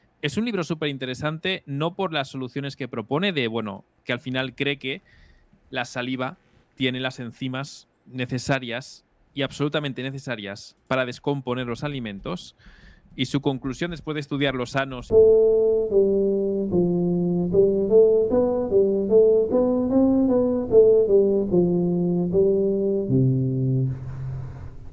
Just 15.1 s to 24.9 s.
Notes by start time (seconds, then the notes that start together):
15.10 A3
15.90 G3
16.71 F3
17.52 G3
17.89 A3
18.30 B3
18.70 G3
19.09 A3
19.51 B3
19.90 C4
20.28 B3
20.70 A3
21.07 G3
21.51 F3
22.31 G3
23.09 C3